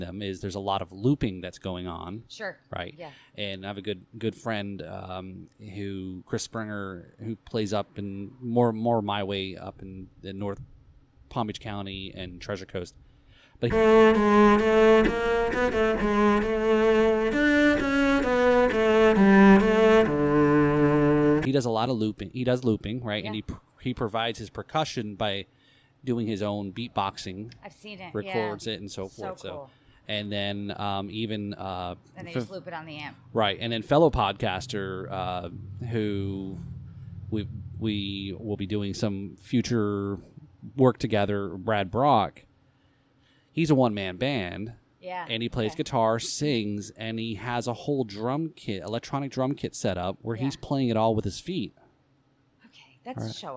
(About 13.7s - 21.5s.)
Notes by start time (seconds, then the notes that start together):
13.70 A3
14.15 G#3
14.59 A3
15.07 A#3
15.53 B3
15.72 A3
16.00 G#3
16.42 A3
17.32 D4
17.80 C#4
18.23 B3
18.72 A3
19.15 G3
19.60 A3
20.06 D3